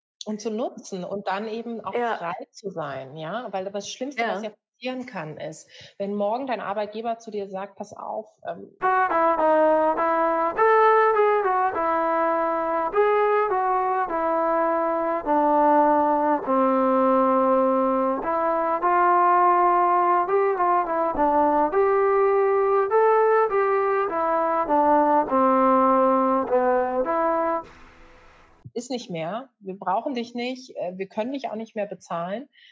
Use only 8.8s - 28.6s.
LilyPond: \new Staff \with { instrumentName = "trombone" } { \time 4/4 \tempo 4 = 102 fis'8 e'8 dis'4 e'4 a'4 | gis'8 fis'8 e'2 gis'4 | fis'4 e'2 d'4~ | d'4 c'2. |
e'4 f'2~ f'8 g'8 | f'8 e'8 d'4 g'2 | a'4 g'4 e'4 d'4 | c'2 b4 e'4 | }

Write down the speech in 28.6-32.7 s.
ist nicht mehr, wir brauchen dich nicht, äh, wir können dich auch nicht mehr bezahlen,